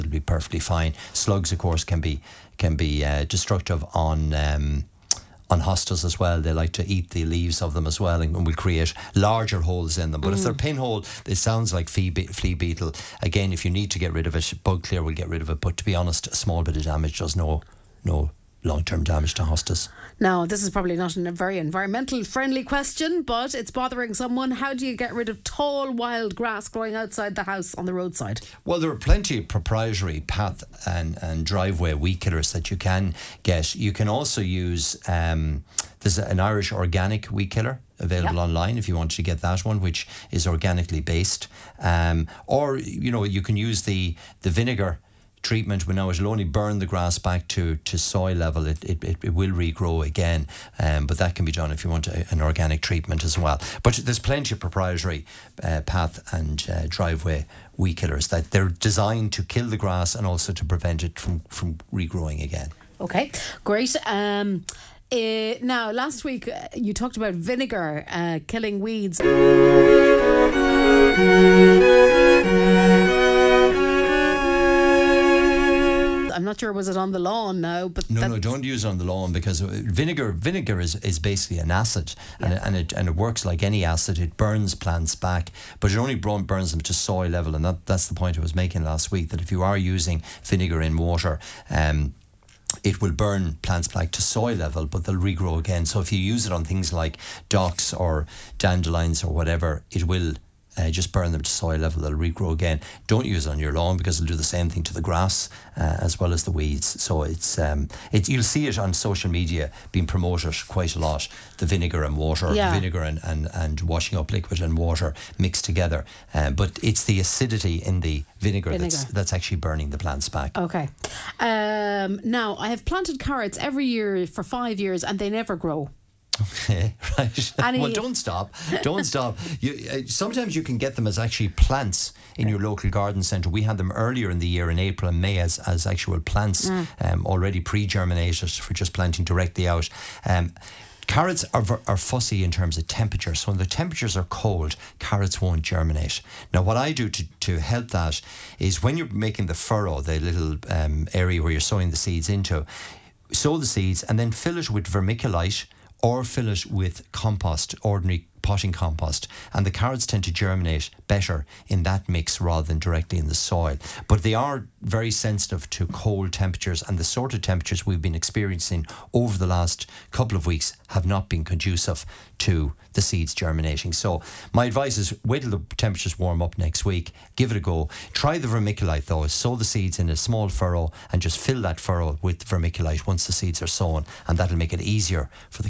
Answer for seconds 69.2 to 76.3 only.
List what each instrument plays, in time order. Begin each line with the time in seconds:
69.20 cello C#3, viola F4, violin G#4 C#5
69.87 cello C#4
70.19 cello B3, viola D#4
70.50 cello A#3, viola C#4, violin F#4 F#5
70.82 violin G#4
71.13 cello F#3, viola F#4, violin A#4
71.78 cello B3, violin B4 G#5
72.12 cello C#4, viola F4
72.42 cello F#3, viola F#4, violin A#4 F#5
73.05 cello B3, violin D#5
73.73 cello C#4, violin C#5 G#5
74.07 cello D4
74.36 cello C#4, viola F4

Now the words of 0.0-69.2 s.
It'll be perfectly fine. Slugs, of course, can be can be uh, destructive on. Um, on hostas as well. They like to eat the leaves of them as well and will create larger holes in them. But if they're mm. pinhole, it sounds like flea, be- flea beetle. Again, if you need to get rid of it, bug clear will get rid of it. But to be honest, a small bit of damage does no no long term damage to hostas. Now, this is probably not a very environmental friendly question, but it's bothering someone. How do you get rid of tall wild grass growing outside the house on the roadside? Well, there are plenty of proprietary path and, and driveway weed killers that you can get. You can also use, um, there's an Irish organic weed killer available Yeah. online if you want to get that one, which is organically based. Um, or, you know, you can use the, the vinegar treatment but now it'll only burn the grass back to, to soil level it, it, it, it will regrow again. Um, but that can be done if you want a, an organic treatment as well. But there's plenty of proprietary uh, path and uh, driveway weed killers that they're designed to kill the grass and also to prevent it from, from regrowing again. Okay, great. Um, uh, now, last week uh, you talked about vinegar uh, killing weeds.